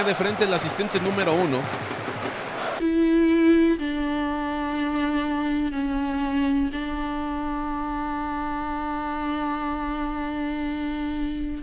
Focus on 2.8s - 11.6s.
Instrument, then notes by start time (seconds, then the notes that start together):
viola
2.80 E4
3.78 D4
5.72 C#4
6.72 D4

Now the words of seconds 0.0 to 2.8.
de frente el asistente número uno.